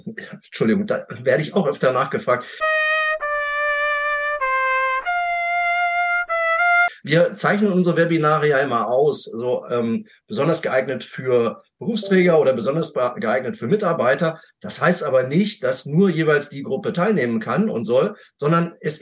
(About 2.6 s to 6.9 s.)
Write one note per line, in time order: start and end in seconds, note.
2.60 3.19 D#5
3.20 4.39 D5
4.39 5.01 C5
5.05 6.27 F5
6.28 6.58 E5
6.58 6.88 F5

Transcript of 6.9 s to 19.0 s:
Wir zeichnen unsere Webinare ja immer aus, so ähm, besonders geeignet für Berufsträger oder besonders geeignet für Mitarbeiter. Das heißt aber nicht, dass nur jeweils die Gruppe teilnehmen kann und soll, sondern es